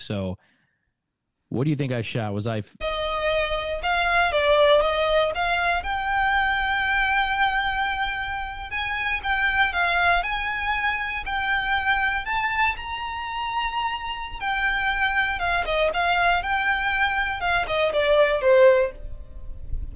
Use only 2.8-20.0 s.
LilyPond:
\new Staff \with { instrumentName = "violin" } { \time 4/4 \tempo 4 = 119 dis''2 f''4 d''4 | dis''4 f''4 g''2~ | g''2.~ g''8. gis''16~ | gis''8. g''4 f''4 gis''4~ gis''16~ |
gis''8. g''2 a''4 ais''16~ | ais''2. g''4~ | g''4 f''8 dis''8 f''4 g''4~ | g''4 f''8 dis''8 d''4 c''4 | }